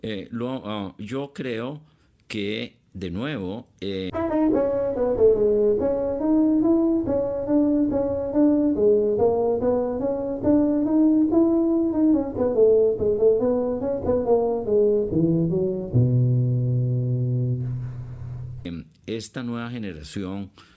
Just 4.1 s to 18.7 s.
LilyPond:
\new Staff \with { instrumentName = "tuba" } { \time 4/4 \tempo 4 = 142 e'8 dis'8 cis'4 b8 a8 gis4 | cis'4 dis'4 e'4 cis'4 | d'4 cis'4 d'4 gis4 | ais4 b4 cis'4 d'4 |
dis'4 e'4. dis'8 cis'8 b8 | a4 gis8 a8 b4 cis'8 b8 | ais4 gis4 e4 fis4 | b,1 | }